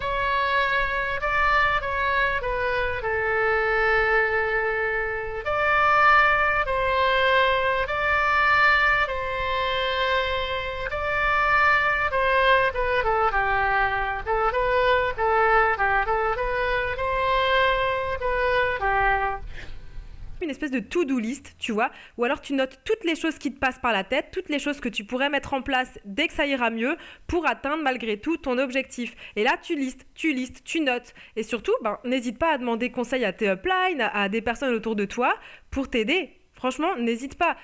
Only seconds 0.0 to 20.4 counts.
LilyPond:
\new Staff \with { instrumentName = "oboe" } { \time 4/4 \tempo 4 = 99 cis''2 d''4 cis''4 | b'4 a'2.~ | a'4 d''2 c''4~ | c''4 d''2 c''4~ |
c''2 d''2 | c''4 b'8 a'8 g'4. a'8 | b'4 a'4 g'8 a'8 b'4 | c''2 b'4 g'4 | }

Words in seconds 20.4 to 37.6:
une espèce de to-do list, tu vois, ou alors tu notes toutes les choses qui te passent par la tête, toutes les choses que tu pourrais mettre en place dès que ça ira mieux pour atteindre malgré tout ton objectif. Et là, tu listes, tu listes, tu notes, et surtout, ben, n'hésite pas à demander conseil à tes uplines, à des personnes autour de toi pour t'aider. Franchement, n'hésite pas.